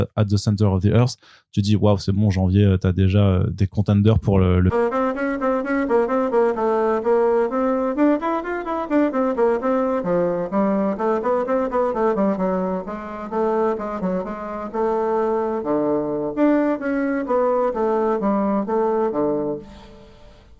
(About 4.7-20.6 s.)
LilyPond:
\new Staff \with { instrumentName = "bassoon" } { \time 4/4 \tempo 4 = 129 ais8 c'8 cis'8 c'8 cis'8 ais8 c'8 ais8 | a4 ais4 c'4 d'8 e'8 | f'8 e'8 d'8 c'8 ais8 c'4 f8~ | f8 g4 a8 b8 c'8 b8 a8 |
g8 fis4 gis4 a4 gis8 | fis8 gis4 a2 d8~ | d4 d'4 cis'4 b4 | a4 g4 a4 d4 | }